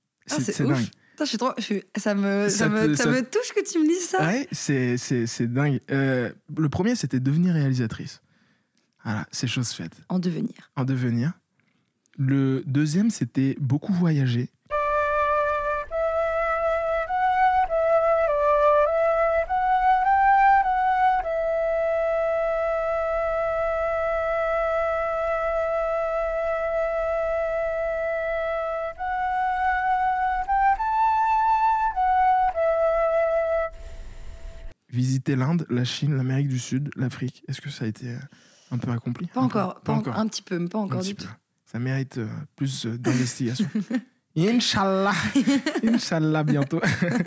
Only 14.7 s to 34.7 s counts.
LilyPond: \new Staff \with { instrumentName = "flute" } { \time 4/4 \tempo 4 = 101 d''2 e''2 | fis''4 e''4 d''4 e''4 | fis''4 g''4 fis''4 e''4~ | e''1~ |
e''1~ | e''1 | fis''2~ fis''8 g''8 a''4~ | a''4 fis''4 e''2 | }